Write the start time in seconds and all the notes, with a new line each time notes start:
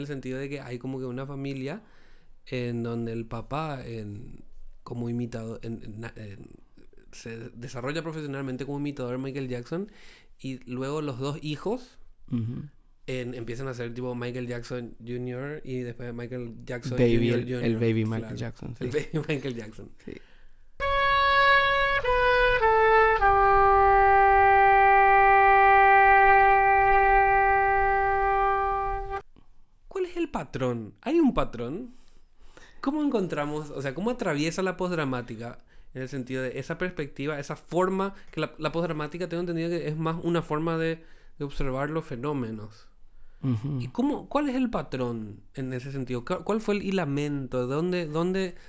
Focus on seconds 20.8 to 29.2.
20.80 C#5
22.03 B4
22.60 A4
23.19 G4